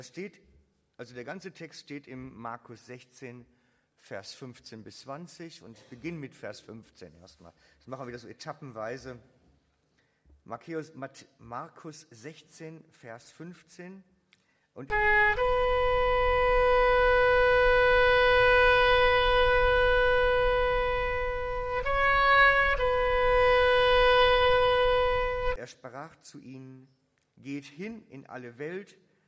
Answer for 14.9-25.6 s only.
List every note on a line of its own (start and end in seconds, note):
14.90 15.36 G#4
15.37 21.83 B4
21.84 22.77 C#5
22.78 25.55 B4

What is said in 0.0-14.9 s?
das steht, also der ganze Text steht im Markus 16, Vers 15 bis 20 und ich beginne mit Vers 15 erstmal. Das machen wir wieder so etappenweise. Markus 16, Vers 15. Und